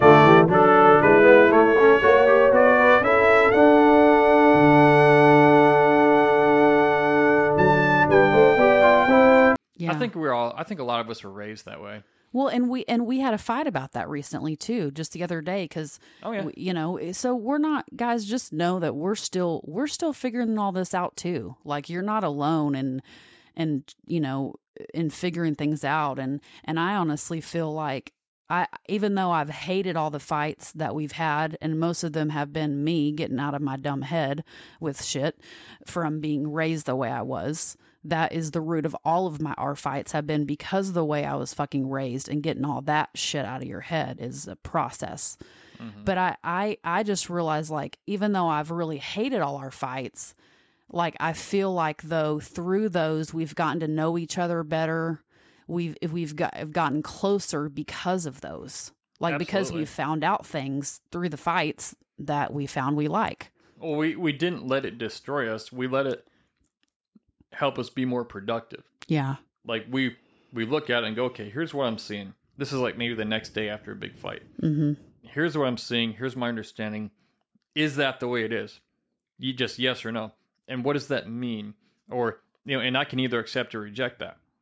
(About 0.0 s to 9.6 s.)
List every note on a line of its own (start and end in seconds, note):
0.00 0.23 D3
0.00 0.48 A3
0.00 0.24 F4
0.00 0.47 D5
0.23 0.48 E3
0.23 0.50 G4
0.48 0.98 F#3
0.48 1.23 D4
0.48 1.01 A4
1.01 1.50 G#3
1.01 1.77 E4
1.01 1.52 B4
1.23 1.48 B3
1.50 1.75 A3
1.50 2.01 A3
1.50 2.53 C#5
1.78 2.02 C#4
1.78 2.00 A4
2.00 2.51 A#3
2.00 2.27 F#4
2.00 2.76 C#5
2.27 2.51 G4
2.51 3.00 B3
2.51 3.02 F#4
2.51 3.03 D5
2.77 3.02 B4
3.00 3.51 C#4
3.00 3.53 E4
3.00 8.07 A4
3.00 3.51 E5
3.51 4.53 D4
3.51 8.58 D4
3.51 7.54 F#5
4.53 7.56 D3
7.57 8.08 F#3
7.57 8.07 A5
8.08 8.33 G3
8.08 8.31 B4
8.08 9.56 G5
8.31 8.56 A3
8.31 8.56 C5
8.56 9.06 B3
8.56 8.82 G4
8.56 9.07 D5
8.82 9.07 F4
9.06 9.56 C4
9.06 9.56 E4
9.06 9.56 C5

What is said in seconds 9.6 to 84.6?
yeah. I think we're all I think a lot of us were raised that way. Well, and we and we had a fight about that recently too, just the other day, because Oh yeah. you know, so we're not guys. Just know that we're still we're still figuring all this out too. Like you're not alone, and and you know, in figuring things out. And and I honestly feel like I even though I've hated all the fights that we've had, and most of them have been me getting out of my dumb head with shit from being raised the way I was. That is the root of all of my our fights have been because of the way I was fucking raised and getting all that shit out of your head is a process. Mm-hmm. But I, I I just realized like even though I've really hated all our fights, like I feel like though through those we've gotten to know each other better. We've if we've got have gotten closer because of those. Like because Absolutely. we found out things through the fights that we found we like. Well, we we didn't let it destroy us. We let it help us be more productive. Yeah. Like we we look at it and go, okay, here's what I'm seeing. This is like maybe the next day after a big fight. Mm-hmm. Here's what I'm seeing. Here's my understanding. Is that the way it is? You just yes or no. And what does that mean? Or you know, and I can either accept or reject that.